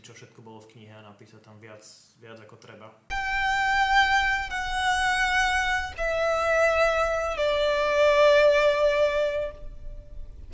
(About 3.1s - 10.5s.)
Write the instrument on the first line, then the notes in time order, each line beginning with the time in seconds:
violin
3.10 G5
4.50 F#5
5.97 E5
7.37 D5